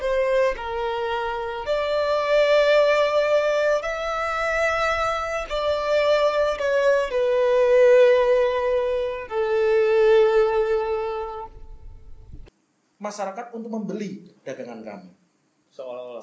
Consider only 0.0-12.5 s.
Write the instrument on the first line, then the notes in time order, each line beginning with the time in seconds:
violin
0.00 C5
0.57 A#4
1.66 D5
3.82 E5
5.49 D5
6.58 C#5
7.10 B4
9.28 A4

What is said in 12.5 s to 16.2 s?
masyarakat untuk membeli dagangan kami. Seolah-olah.